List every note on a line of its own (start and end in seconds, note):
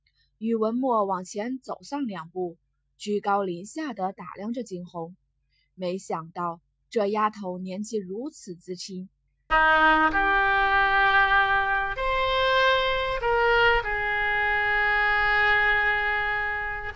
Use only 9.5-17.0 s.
9.50 10.11 D#4
10.12 11.96 G4
11.96 13.20 C5
13.21 13.82 A#4
13.83 16.93 G#4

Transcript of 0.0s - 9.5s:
宇文墨往前走上两步，居高临下的打量着惊鸿。没想到这丫头年纪如此之轻。